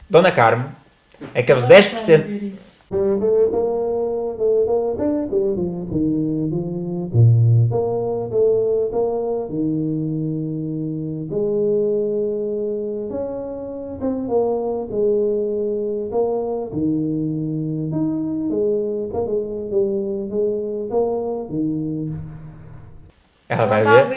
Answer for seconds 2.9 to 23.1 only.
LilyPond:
\new Staff \with { instrumentName = "tuba" } { \time 4/4 \tempo 4 = 100 g8 a8 ais4. a8 ais8 d'8 | g8 f8 dis4 f4 ais,4 | ais4 a4 ais4 dis4~ | dis2 gis2~ |
gis4 cis'4. c'8 ais4 | gis2 ais4 dis4~ | dis4 dis'4 gis4 ais16 gis8. | g4 gis4 ais4 dis4 | }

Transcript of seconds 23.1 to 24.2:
Ela vai Ela está a ver,